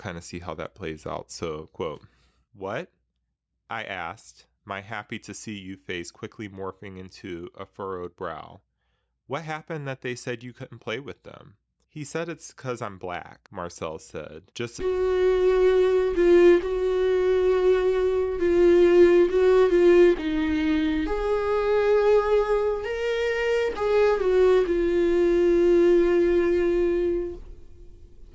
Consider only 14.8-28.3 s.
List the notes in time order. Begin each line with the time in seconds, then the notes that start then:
14.80 F#4
16.15 F4
16.62 F#4
18.39 F4
19.29 F#4
19.69 F4
20.18 D#4
21.06 G#4
22.84 A#4
23.76 G#4
24.20 F#4
24.66 F4